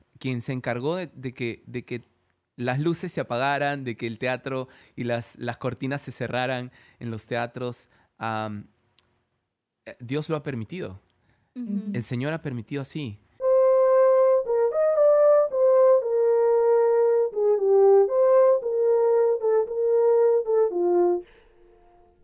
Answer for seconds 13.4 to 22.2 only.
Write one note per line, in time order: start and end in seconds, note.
13.40 14.44 C5
14.46 14.71 A#4
14.71 14.97 D#5
14.97 15.49 D5
15.51 16.01 C5
16.01 17.32 A#4
17.32 17.57 G#4
17.57 18.08 G4
18.08 18.60 C5
18.62 19.40 A#4
19.40 19.66 A4
19.67 20.45 A#4
20.45 20.70 A4
20.70 21.23 F4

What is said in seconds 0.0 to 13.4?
quien se encargó de, de que, de que las luces se apagaran, de que el teatro y las, las cortinas se cerraran en los teatros, eh, Dios lo ha permitido. Ujú. El Señor ha permitido así.